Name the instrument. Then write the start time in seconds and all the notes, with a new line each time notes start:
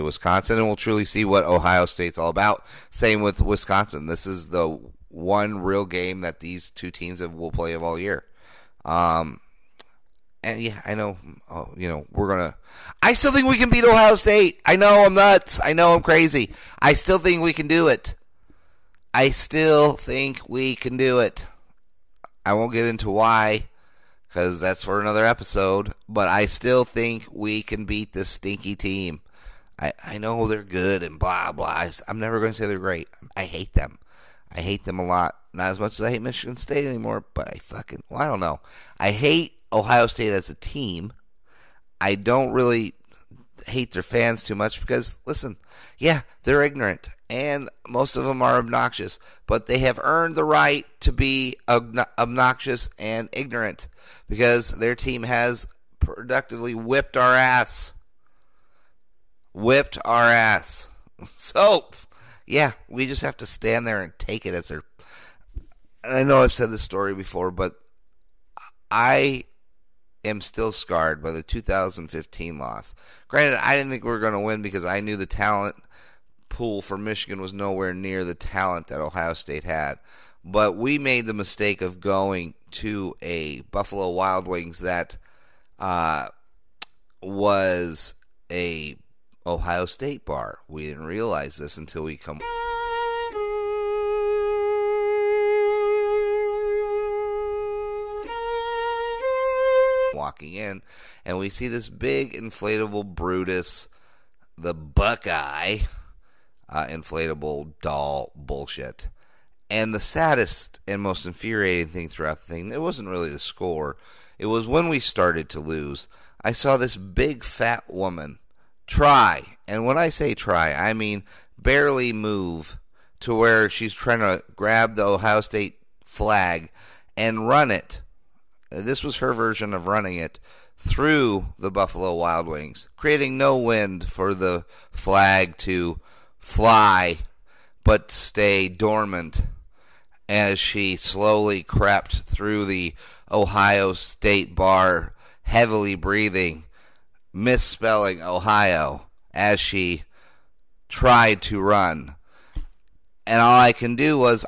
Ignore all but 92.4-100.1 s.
violin
92.40 A#4
93.32 G#4
98.27 A#4
99.21 C5